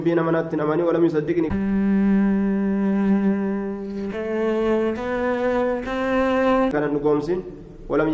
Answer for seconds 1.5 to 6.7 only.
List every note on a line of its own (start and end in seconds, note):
1.50 4.11 G3
4.12 4.96 A3
4.96 5.83 B3
5.85 6.71 C4